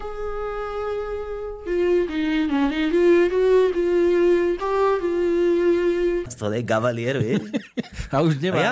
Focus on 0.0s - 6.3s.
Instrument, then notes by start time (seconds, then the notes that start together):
viola
0.00 G#4
1.66 F4
2.08 D#4
2.49 C#4
2.70 D#4
2.91 F4
3.29 F#4
3.73 F4
4.60 G4
5.00 F4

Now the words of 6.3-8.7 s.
stole, gavalier, vie? A už nemá. A ja